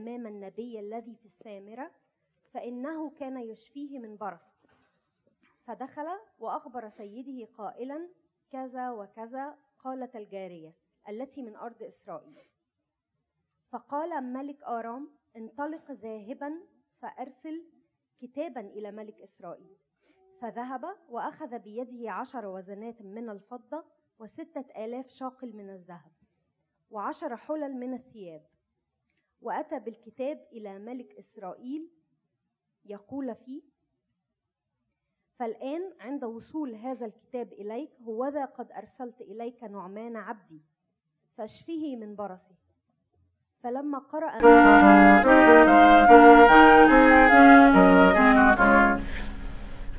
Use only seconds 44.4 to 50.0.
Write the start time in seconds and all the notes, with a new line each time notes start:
44.40 A#3 D4 A#4 F5
44.64 G#3
44.80 G3 G#4
45.22 C4 D#4 G4 D#5
45.45 A#3
45.66 G#3 C5 F5
46.05 A#3 D4 A#4
46.47 D#3 D#4 G5
46.86 C4 G#4 G#5
47.10 G5
47.29 C#4 F5
47.72 F#3 A#4 D#5
48.14 G#3 C4 G#4
48.35 F#4
48.56 C#3 G#3 F4 C#5